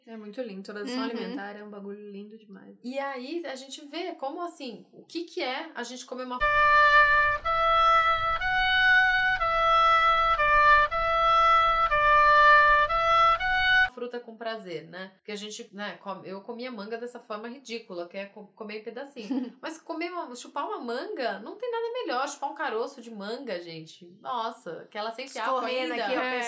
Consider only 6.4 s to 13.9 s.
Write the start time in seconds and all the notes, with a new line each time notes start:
6.40 D5
7.44 E5
8.40 F#5
9.39 E5
10.37 D5
10.90 E5
11.90 D5
12.88 E5
13.39 F#5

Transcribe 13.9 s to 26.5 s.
fruta com prazer, né? Porque a gente, né, come- eu comia manga dessa forma ridícula, que é co- comer em pedacinho. Mas comer uma, chupar uma manga, não tem nada melhor. Chupar um caroço de manga, gente. Nossa, aquela sem Escorrendo ainda. aqui, É.